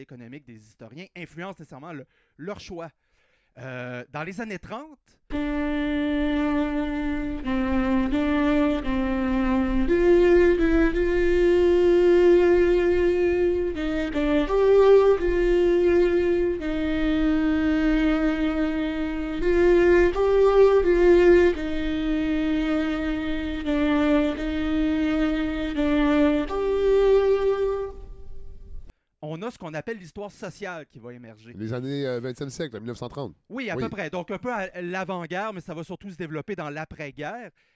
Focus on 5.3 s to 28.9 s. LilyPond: \new Staff \with { instrumentName = "viola" } { \time 4/4 \tempo 4 = 85 d'2. c'4 | d'4 c'4. f'4 e'8 | f'1 | dis'8 d'8 g'4 f'2 |
dis'1 | f'4 g'4 f'4 dis'4~ | dis'2 d'4 dis'4~ | dis'4 d'4 g'2 | }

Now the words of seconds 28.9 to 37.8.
on a ce qu'on appelle l'histoire sociale qui va émerger. Les années euh, 20e siècle, 1930. Oui, à Oui. peu près. Donc, un peu à l'avant-guerre, mais ça va surtout se développer dans l'après-guerre.